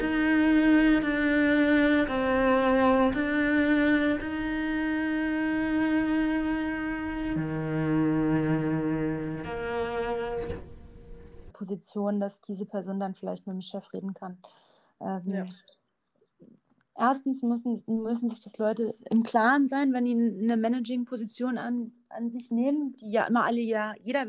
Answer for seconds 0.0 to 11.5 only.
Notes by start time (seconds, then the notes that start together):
0.00 D#4
1.02 D4
2.08 C4
3.13 D4
4.20 D#4
7.35 D#3
9.44 A#3